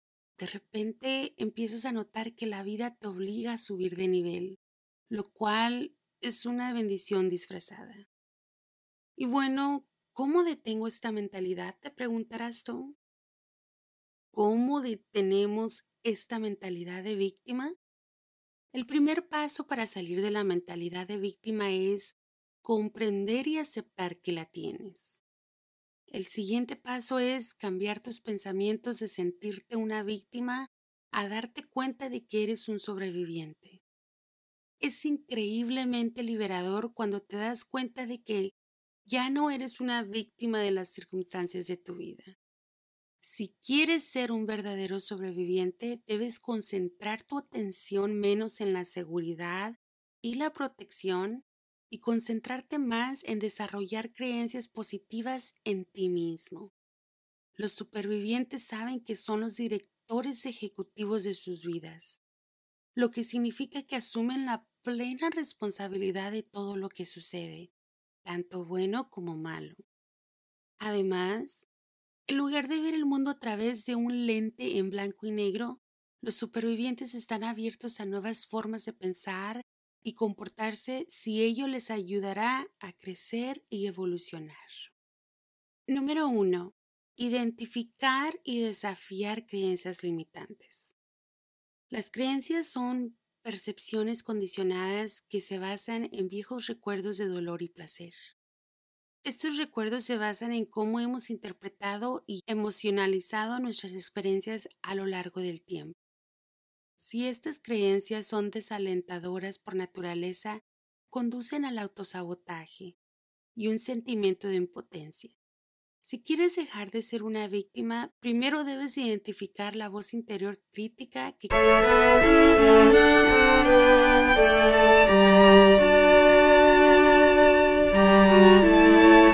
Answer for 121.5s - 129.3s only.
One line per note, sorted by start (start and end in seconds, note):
121.50 121.84 A3
121.50 122.22 A4
121.50 121.83 C#5
121.50 122.93 E5
121.83 122.19 B3
121.83 122.18 B4
122.21 122.56 C#4
122.21 122.57 E4
122.21 123.64 A4
122.56 122.89 A3
122.56 122.93 C#4
122.89 123.25 D4
122.89 124.35 D4
122.89 123.64 F#5
123.30 123.65 C4
123.64 124.36 B3
123.64 124.35 B4
123.64 124.71 G5
124.35 125.08 A3
124.35 125.06 A4
124.35 128.99 D5
124.72 125.07 A5
125.07 125.78 G3
125.07 125.77 G4
125.07 125.78 A#5
125.77 127.92 D4
125.77 127.92 F#4
125.77 127.93 A5
127.92 128.62 G3
127.92 128.29 G4
127.92 128.64 A#5
128.29 128.61 F#4
128.61 129.34 A3
128.61 129.33 E4
128.61 129.34 A5
128.99 129.34 C#5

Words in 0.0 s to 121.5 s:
de repente empiezas a notar que la vida te obliga a subir de nivel, lo cual es una bendición disfrazada. Y bueno, ¿cómo detengo esta mentalidad? Te preguntarás tú. ¿Cómo detenemos esta mentalidad de víctima? El primer paso para salir de la mentalidad de víctima es comprender y aceptar que la tienes. El siguiente paso es cambiar tus pensamientos de sentirte una víctima a darte cuenta de que eres un sobreviviente. Es increíblemente liberador cuando te das cuenta de que ya no eres una víctima de las circunstancias de tu vida. Si quieres ser un verdadero sobreviviente, debes concentrar tu atención menos en la seguridad y la protección y concentrarte más en desarrollar creencias positivas en ti mismo. Los supervivientes saben que son los directores ejecutivos de sus vidas, lo que significa que asumen la plena responsabilidad de todo lo que sucede, tanto bueno como malo. Además, en lugar de ver el mundo a través de un lente en blanco y negro, los supervivientes están abiertos a nuevas formas de pensar y comportarse si ello les ayudará a crecer y evolucionar. Número 1. Identificar y desafiar creencias limitantes. Las creencias son percepciones condicionadas que se basan en viejos recuerdos de dolor y placer. Estos recuerdos se basan en cómo hemos interpretado y emocionalizado nuestras experiencias a lo largo del tiempo. Si estas creencias son desalentadoras por naturaleza, conducen al autosabotaje y un sentimiento de impotencia. Si quieres dejar de ser una víctima, primero debes identificar la voz interior crítica que